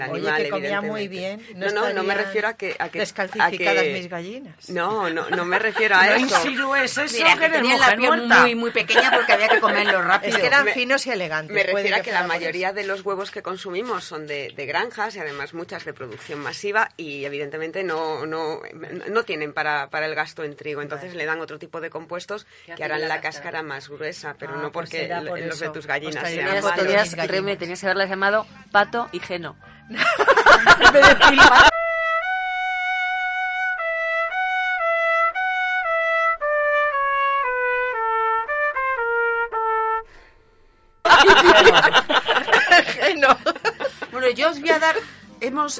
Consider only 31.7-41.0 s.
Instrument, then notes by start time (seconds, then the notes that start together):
trumpet
31.70 E5
32.21 F#5
33.78 E5
34.30 F#5
34.79 E5
35.34 F#5
35.84 E5
36.41 D5
36.91 C#5
37.43 B4
37.93 A4
38.47 D5
38.75 C5
38.97 A#4
39.52 A4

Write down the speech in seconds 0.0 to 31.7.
Oye, animal, que comía muy bien. No, no, no me estarían refiero a que... A que descalcificadas a que- mis gallinas. No, no, no me refiero a No eso. insinúes eso, Mira, que que tenían la piel muerta. muy, muy pequeña porque había que comerlo rápido. Es que eran Me- finos y elegantes. Me refiero a que la fuera por mayoría de los huevos que consumimos son de, de granjas y además muchas de producción masiva y evidentemente no, no, no tienen para, para el gasto en trigo. Entonces le dan otro tipo de compuestos Que que harán la la cáscara. más gruesa, pero Ah, no pues porque será por los de tus gallinas traeré sean Reme, tenías que haberlas llamado Pato y Geno.